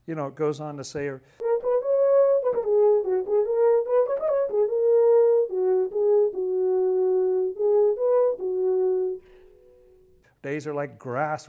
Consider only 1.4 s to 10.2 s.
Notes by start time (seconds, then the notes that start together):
1.40 A#4
1.63 B4
1.81 C#5
2.43 B4
2.53 A#4
2.63 G#4
3.04 F#4
3.26 G#4
3.45 A#4
3.85 B4
4.06 C#5
4.19 D#5
4.28 C#5
4.49 G#4
4.68 A#4
5.49 F#4
5.91 G#4
6.33 F#4
7.56 G#4
7.96 B4
8.39 F#4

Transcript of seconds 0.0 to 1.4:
You know, it goes on to say, our